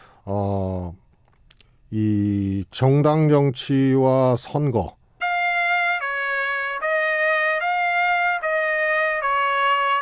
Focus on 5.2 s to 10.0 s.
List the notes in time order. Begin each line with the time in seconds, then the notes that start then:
5.20 F5
6.00 C#5
6.81 D#5
7.60 F5
8.41 D#5
9.21 C#5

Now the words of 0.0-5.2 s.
어, 이 정당 정치와 선거